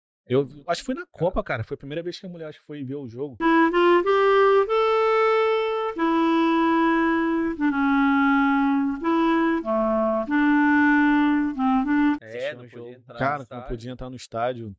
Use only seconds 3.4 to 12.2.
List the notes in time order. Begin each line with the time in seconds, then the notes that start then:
3.40 E4
3.71 F4
4.03 G4
4.66 A4
5.95 E4
7.56 D4
7.70 C#4
9.00 E4
9.62 A3
10.27 D4
11.54 C4
11.84 D4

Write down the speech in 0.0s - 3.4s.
eu acho que foi na Copa, cara. Foi a primeira vez que a mulher acho que foi ver o jogo.